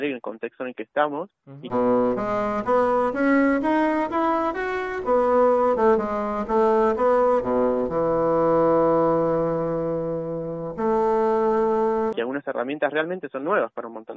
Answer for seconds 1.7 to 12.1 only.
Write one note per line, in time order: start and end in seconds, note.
1.70 2.15 B2
2.15 2.63 G#3
2.64 3.12 B3
3.13 3.60 C#4
3.62 4.09 D#4
4.10 4.53 E4
4.53 5.01 F#4
5.05 5.76 B3
5.76 5.97 A3
5.97 6.45 G#3
6.47 6.95 A3
6.96 7.41 B3
7.41 7.88 B2
7.88 10.74 E3
10.76 12.13 A3